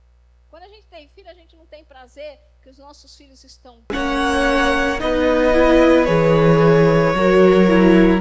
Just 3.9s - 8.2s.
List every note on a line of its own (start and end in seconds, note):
3.90 5.01 A#3
3.90 4.97 C#4
3.90 5.00 C#5
3.90 4.99 F#5
4.99 6.08 B3
4.99 5.53 D#4
4.99 7.15 B4
4.99 6.04 D#5
5.53 6.06 E4
6.04 7.13 E3
6.04 7.13 G#4
6.04 8.19 C#5
7.13 8.20 F#3
7.13 7.68 F#4
7.13 8.20 A#4
7.68 8.20 E4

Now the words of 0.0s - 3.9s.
quando a gente tem filho, a gente não tem prazer que os nossos filhos estão